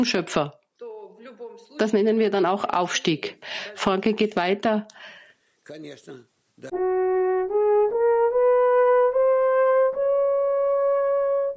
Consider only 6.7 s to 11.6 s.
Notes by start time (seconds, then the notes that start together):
6.71 F#4
7.49 G#4
7.91 A#4
8.31 B4
9.12 C5
9.93 C#5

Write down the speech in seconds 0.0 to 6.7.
Schöpfer. Das nennen wir dann auch Aufstieg. Franke geht weiter.